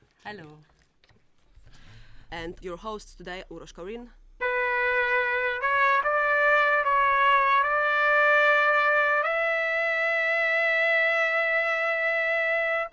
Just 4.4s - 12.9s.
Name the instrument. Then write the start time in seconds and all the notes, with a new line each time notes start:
trumpet
4.40 B4
5.61 C#5
6.03 D5
6.84 C#5
7.63 D5
9.22 E5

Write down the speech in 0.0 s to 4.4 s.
Hello. And your hosts today, Uroš Kaurin.